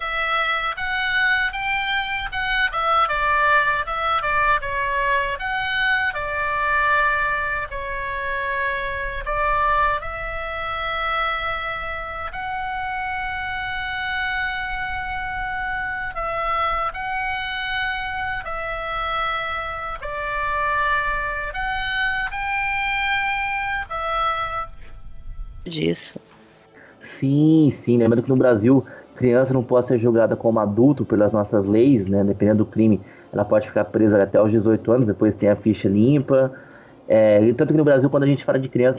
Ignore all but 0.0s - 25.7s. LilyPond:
\new Staff \with { instrumentName = "oboe" } { \time 4/4 \tempo 4 = 78 e''4 fis''4 g''4 fis''8 e''8 | d''4 e''8 d''8 cis''4 fis''4 | d''2 cis''2 | d''4 e''2. |
fis''1~ | fis''4 e''4 fis''2 | e''2 d''2 | fis''4 g''2 e''4 | }